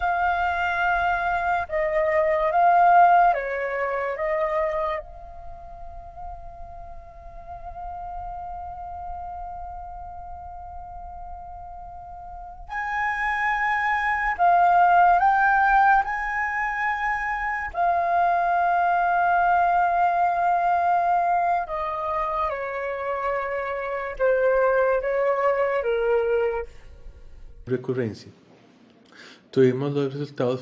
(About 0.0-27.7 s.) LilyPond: \new Staff \with { instrumentName = "flute" } { \time 4/4 \tempo 4 = 72 f''2 dis''4 f''4 | cis''4 dis''4 f''2~ | f''1~ | f''2.~ f''16 gis''8.~ |
gis''4~ gis''16 f''4 g''4 gis''8.~ | gis''4~ gis''16 f''2~ f''8.~ | f''2 dis''4 cis''4~ | cis''4 c''4 cis''4 ais'4 | }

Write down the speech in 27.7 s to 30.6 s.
recurrencia, tuvimos los resultados